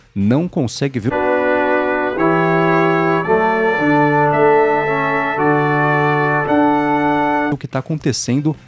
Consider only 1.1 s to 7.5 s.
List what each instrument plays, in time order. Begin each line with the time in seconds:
1.10 tuba B3, trombone D4, horn F#4, trumpet B4
2.16 tuba E3, trombone E4, horn G4, trumpet C#5
3.22 tuba F#3, trombone A3, horn A4, trumpet D5
3.78 tuba D3, trombone D4
4.32 tuba A3, trumpet E5
4.86 trombone C#4
5.37 tuba D3, trombone F#4, trumpet D5
6.45 trombone D4, tuba D4, trumpet F#5